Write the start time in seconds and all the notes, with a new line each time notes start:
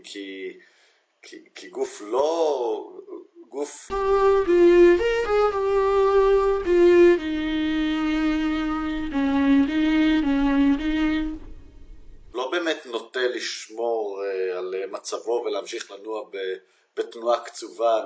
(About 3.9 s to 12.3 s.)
3.90 G4
4.46 F4
4.99 A#4
5.25 G#4
5.51 G4
6.65 F4
7.18 D#4
9.11 C#4
9.68 D#4
10.23 C#4
10.78 D#4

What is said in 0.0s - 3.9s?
כי, כי, כי גוף לא, גוף